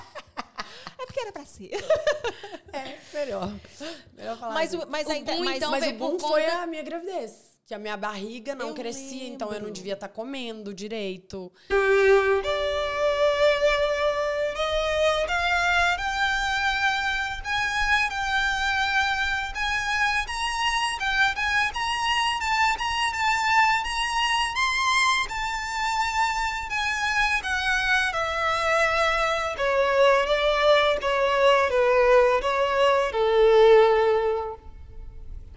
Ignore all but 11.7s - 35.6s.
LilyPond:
\new Staff \with { instrumentName = "violin" } { \time 4/4 \tempo 4 = 84 g'4 d''2. | dis''4 f''4 g''2 | gis''4 g''2 gis''4 | ais''4 g''8 gis''8 ais''4 a''8 ais''8 |
a''4 ais''4 c'''4 a''4~ | a''4 gis''4 fis''4 e''4~ | e''4 cis''4 d''4 cis''4 | b'4 cis''4 a'2 | }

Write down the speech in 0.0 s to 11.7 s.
É porque era pra ser. é, melhor. Melhor falar Mas, assim. o- mas O ainda. boom, mas, então, Mas veio o boom por foi conta- a minha gravidez. que a minha barriga não Eu crescia, então eu não lembro. devia estar comendo direito.